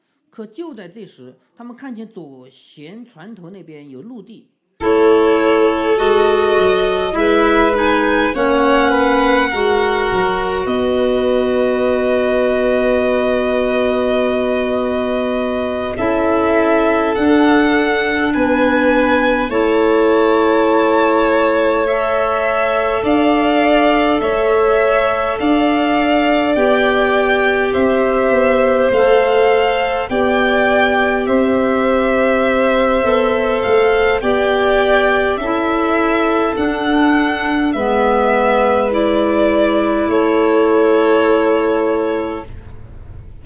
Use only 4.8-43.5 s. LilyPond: <<
  \new Staff \with { instrumentName = "violin" } { \time 4/4 \tempo 4 = 51 cis''4 dis''4 e''8 gis''8 fis''4~ | fis''4 dis''2.~ | dis''4. e''4 fis''4 gis''8~ | gis''8 a''2 e''4 f''8~ |
f''8 e''4 f''4 g''4 e''8~ | e''8 f''4 g''4 e''4.~ | e''8 f''8 g''4 e''4 fis''4 | e''4 d''4 cis''2 | }
  \new Staff \with { instrumentName = "violin" } { \time 4/4 a'2 b'4 cis''8 b'8 | ais'4 b'2.~ | b'4. a'2 b'8~ | b'8 cis''2. d''8~ |
d''8 cis''4 d''2 c''8~ | c''4. d''4 c''4.~ | c''4 d''4 a'2 | b'2 a'2 | }
  \new Staff \with { instrumentName = "clarinet" } { \time 4/4 e'4 fis'4 e'8 dis'8 cis'4 | fis'1~ | fis'4. e'4 d'4.~ | d'8 e'2 a'4.~ |
a'2~ a'8 g'4.~ | g'8 a'4 g'2~ g'8 | a'4 g'4 e'4 d'4 | b4 e'2. | }
  \new Staff \with { instrumentName = "tuba" } { \time 4/4 a4 gis8 fis8 gis4 ais4 | gis8 fis8 b2.~ | b4. cis'4 d'4 b8~ | b8 a2. d'8~ |
d'8 a4 d'4 b4 c'8 | b8 a4 b4 c'4. | b8 a8 b4 cis'4 d'4 | gis2 a2 | }
>>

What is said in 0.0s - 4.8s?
可就在这时，他们看见左舷船头那边有陆地。